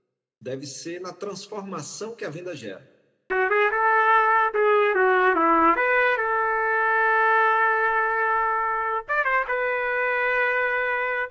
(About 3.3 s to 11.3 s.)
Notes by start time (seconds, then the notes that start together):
3.30 F#4
3.50 G#4
3.71 A4
4.54 G#4
4.94 F#4
5.35 E4
5.76 B4
6.17 A4
9.08 D5
9.24 C5
9.48 B4